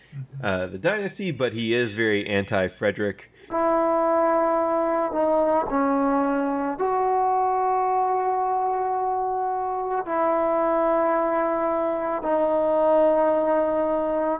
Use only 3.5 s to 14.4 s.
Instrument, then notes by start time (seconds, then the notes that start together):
trombone
3.50 E4
5.12 D#4
5.69 C#4
6.78 F#4
10.05 E4
12.22 D#4